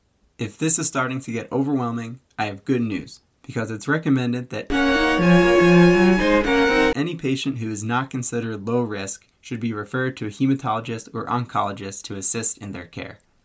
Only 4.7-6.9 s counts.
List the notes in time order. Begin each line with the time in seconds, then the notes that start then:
4.70 A#3 C#4 C#5 F#5
4.95 D#4
5.18 F3 F4 G#5
5.42 A#3
5.60 F3
5.94 F#3
6.17 G#3 D#4 C5
6.43 A#3 C#4 A#4 F#5
6.68 C4 D#4